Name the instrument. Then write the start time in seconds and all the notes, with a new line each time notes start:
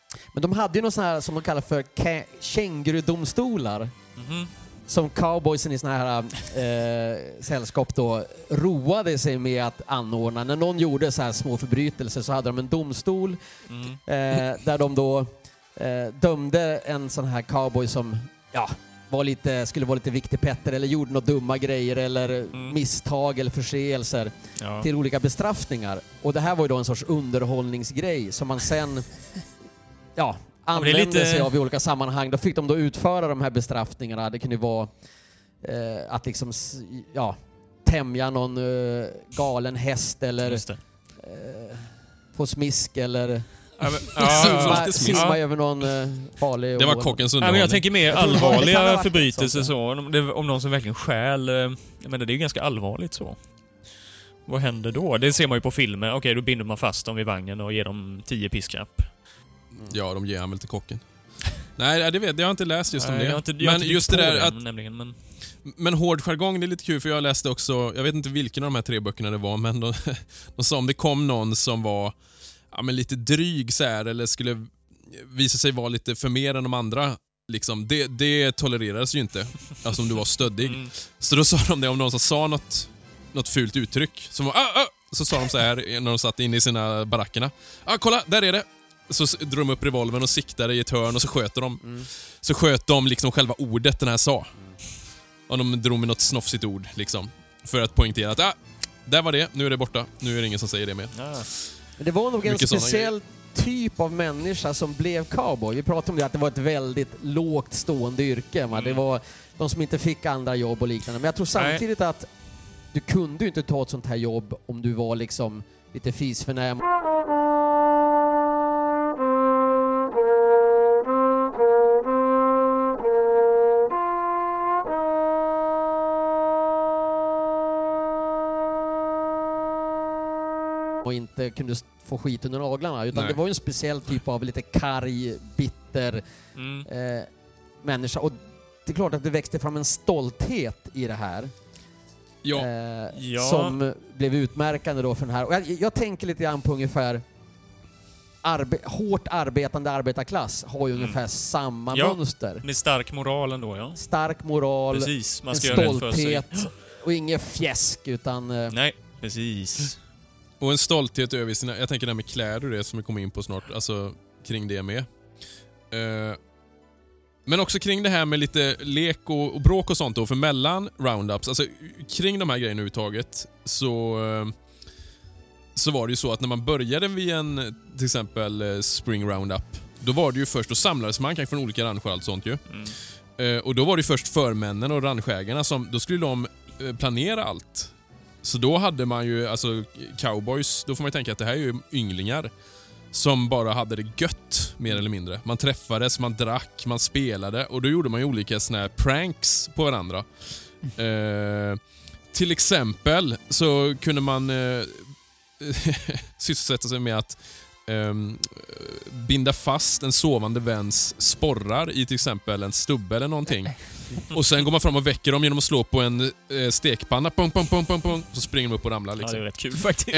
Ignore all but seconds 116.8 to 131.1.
trombone
116.80 F4
117.02 D#4
117.25 D4
119.16 C4
120.13 A#3
121.04 C4
121.56 A#3
122.03 C4
122.99 A#3
123.90 F4
124.87 D#4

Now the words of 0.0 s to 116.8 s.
Men de hade ju något sånt här som de kallar för kä- kängurudomstolar. Mhm. som cowboysen i såna här eh, sällskap då roade sig med att anordna. När någon gjorde så här små förbrytelser så hade de en domstol Mm. eh, där de då eh, dömde en sån här cowboy som ja, var lite, skulle vara lite viktig Petter eller gjorde några dumma grejer eller Mm. misstag eller förseelser Ja. till olika bestraffningar. Och det här var ju då en sorts underhållningsgrej som man sen ja, använde lite- sig av i olika sammanhang. Då fick de då utföra de här bestraffningarna. Det kunde ju vara eh, att liksom, ja, tämja någon eh, galen häst eller eh, få smisk eller Ja, men, Ja, simma, över någon eh, farlig Det var kockens Ja, men underhållning. jag tänker mer allvarliga förbrytelser så. Om, det, om någon som verkligen stjäl... eh, Jag menar, det är ju ganska allvarligt så. Vad händer då? Det ser man ju på filmer. Okej, då binder man fast dem vid vagnen och ger dem 10 piskrapp. Ja, de ger han väl till kocken. Nej, det vet jag. Har inte läst just om Nej, det. jag har inte, jag har men inte just det där den, att Nämligen, men... Men hård jargong, det är lite kul för jag läste också, jag vet inte vilken av de här tre böckerna det var, men de, de sa om det kom någon som var ja, men lite dryg så här, eller skulle visa sig vara lite för mer än de andra, liksom, det, det tolererades ju inte. Alltså om du var stöddig. Mm. Så då sa de det om någon som sa något, något fult uttryck, som var ah, ah, så sa de så här när de satt inne i sina barackerna. Ah, kolla, där är det! Så drog de upp revolvern och siktade i ett hörn och så sköt de. Mm. Så sköt de liksom själva ordet den här sa. Och de drog med något snofsigt ord liksom. För att poängtera att ah, där var det, nu är det borta. Nu är det ingen som säger det mer. Ja. Men det var nog en speciell typ av människa som blev cowboy. Vi pratade om det, att det var ett väldigt lågt stående yrke. Va? Det Mm. var de som inte fick andra jobb och liknande. Men jag tror samtidigt att du kunde ju inte ta ett sånt här jobb om du var liksom lite fisförnäm